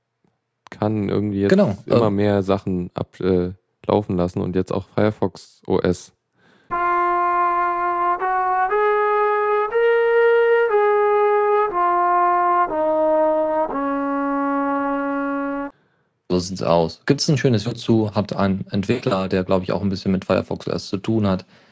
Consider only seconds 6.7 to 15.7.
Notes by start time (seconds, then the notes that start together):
6.70 F4
8.19 F#4
8.69 G#4
9.71 A#4
10.69 G#4
11.70 F4
12.69 D#4
13.71 C#4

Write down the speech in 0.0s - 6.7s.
kann irgendwie jetzt Genau, immer äh, mehr Sachen ablaufen äh, laufen lassen und jetzt auch Firefox OS.